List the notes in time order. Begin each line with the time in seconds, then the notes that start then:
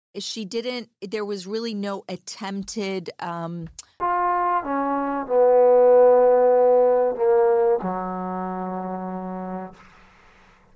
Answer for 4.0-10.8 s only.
4.00 F4
4.64 C#4
5.26 B3
7.15 A#3
7.82 F#3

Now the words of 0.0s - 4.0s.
she didn't, there was really no attempted um,